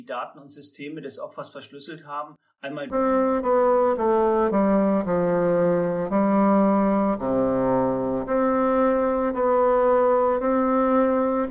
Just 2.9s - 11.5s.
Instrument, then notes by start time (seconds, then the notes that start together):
bassoon
2.90 C4
3.42 B3
3.97 A3
4.51 G3
5.05 F3
6.09 G3
7.19 C3
8.26 C4
9.34 B3
10.40 C4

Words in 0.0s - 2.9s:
Daten und Systeme des Opfers verschlüsselt haben. Einmal